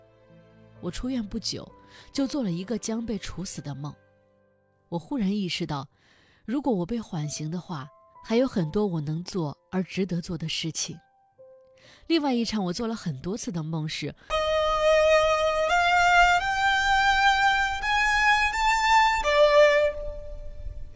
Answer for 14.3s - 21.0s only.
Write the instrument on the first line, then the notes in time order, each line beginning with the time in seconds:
violin
14.30 D#5
15.69 F5
16.40 G5
17.81 G#5
18.52 A5
19.23 D5